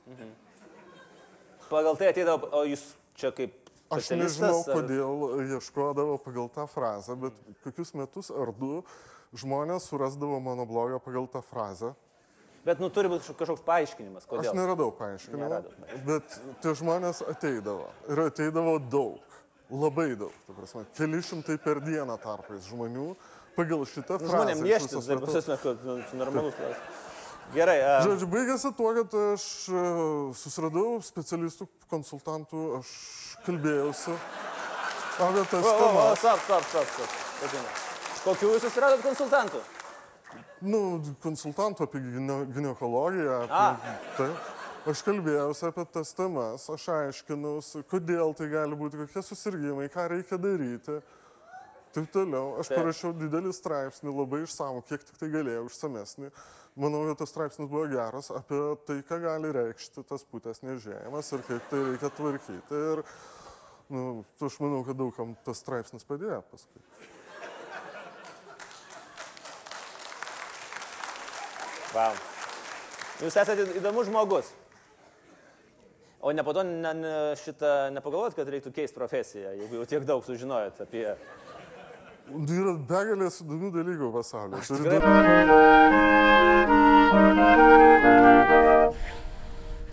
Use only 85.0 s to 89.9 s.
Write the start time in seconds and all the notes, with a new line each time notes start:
85.00 G3 D#4 A#4 D#5
85.22 F3 G#4
85.45 D#3 A#4 G5
85.90 G#3 C5 G#5
86.36 F4
86.65 D4 A#4 A#5
87.10 G3 D#4 D#5
87.35 G#3 C5 F5
87.54 A#3 A#4 G5
87.78 G#4
87.99 A#2 D4 F5
88.22 G4
88.47 D#3 A#3 D#5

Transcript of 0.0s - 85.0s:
Mhm. Pagal tai ateidavo, o jūs čia kaip Aš nežinau, ar... kodėl ieškodavo pagal tą frazę, bet kokius metus ar du žmonės surasdavo mano blogą pagal tą frazę. Bet, nu, turi būti kažkoks paaiškinimas, kodėl. Aš neradau paaiškinimo, Neradau. bet tie žmonės ateidavo. Ir ateidavo daug, labai daug, ta prasme, keli šimtai per dieną tarpais žmonių pagal šitą frazę. Žmonėm lieštis, tai visus metus, nu, normalus klausimas. Gerai. A... Žodžiu, baigėsi tuo, kad aš e, susiradau specialistų, konsultantų, aš kalbėjausi apie tas temas. Stop, stop, stop, stop. Kokių jūs susiradot konsultantų? Nu, konsultantų apie gynekologiją. Apie, tai. Aš kalbėjausi apie tas temas, aš aiškinausi, kodėl tai gali būti, kokie susirgymai, ką reikia daryti. Taip toliau. Aš Taip. parašiau didelį straipsnį, labai išsamų, kiek tik tai galėjau, išsamesnį. Manau, kad tas straipsnis buvo geras apie tai, ką gali reikšti tas putės nežėjimas ir kaip tai reikia tvarkyti. Ir nu, aš manau, kad daugam tas straipsnis padėjo paskui. Wow. Jūs esate įdomus žmogus. O ne po to ne, ne, šitą nepagalvot, kad reiktų keisti profesiją, jeigu jau tiek daug sužinojot apie... Yra begalės įdomių dalykų pasaulyje. Aš Tu tikrai